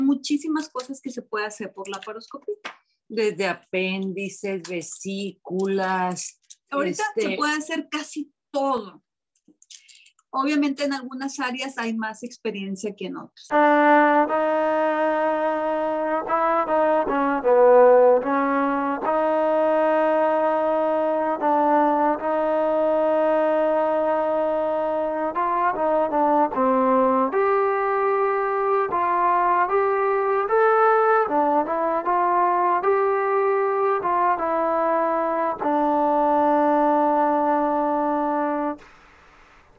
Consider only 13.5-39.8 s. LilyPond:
\new Staff \with { instrumentName = "trombone" } { \time 4/4 \tempo 4 = 76 d'4 dis'2~ dis'8 e'8 | dis'8 cis'8 b4 cis'4 dis'4~ | dis'2 d'4 dis'4~ | dis'2. f'8 dis'8 |
d'8 c'4 g'2 f'8~ | f'8 g'4 a'4 d'8 e'8 f'8~ | f'8 g'4. f'8 e'4. | d'1 | }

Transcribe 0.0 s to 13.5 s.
muchísimas cosas que se puede hacer por la paroscopía. Desde apéndices, vesículas. Ahorita se este puede hacer casi todo. Obviamente en algunas áreas hay más experiencia que en otras.